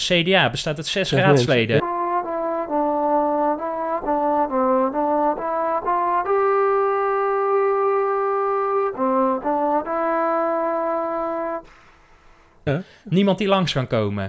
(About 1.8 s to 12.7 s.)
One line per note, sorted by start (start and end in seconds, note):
1.80 2.24 F4
2.24 2.68 E4
2.68 3.57 D4
3.57 4.02 E4
4.04 4.49 D4
4.49 4.91 C4
4.91 5.36 D4
5.37 5.82 E4
5.85 6.25 F4
6.25 8.94 G4
8.96 9.41 C4
9.43 9.85 D4
9.85 11.64 E4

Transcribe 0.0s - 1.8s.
CDA bestaat uit zes raadsleden.